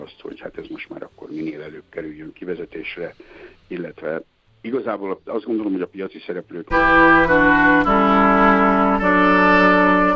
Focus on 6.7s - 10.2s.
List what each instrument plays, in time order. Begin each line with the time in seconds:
6.70 bassoon E3, clarinet E4, oboe G4, flute B4
7.27 clarinet D4, oboe F#4
7.84 bassoon G3, clarinet C#4, oboe E4, flute A4
8.98 bassoon F#3, clarinet D4, oboe A4, flute D5